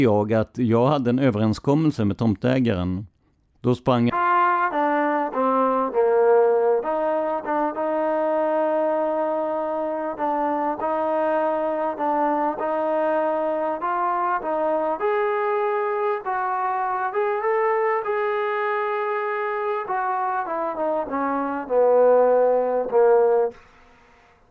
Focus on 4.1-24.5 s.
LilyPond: \new Staff \with { instrumentName = "trombone" } { \time 4/4 \tempo 4 = 99 f'4 d'4 c'4 ais4~ | ais8 dis'4 d'8 dis'2~ | dis'2 d'4 dis'4~ | dis'4 d'4 dis'2 |
f'4 dis'4 gis'2 | fis'4. gis'8 a'4 gis'4~ | gis'2 fis'4 e'8 dis'8 | cis'4 b2 ais4 | }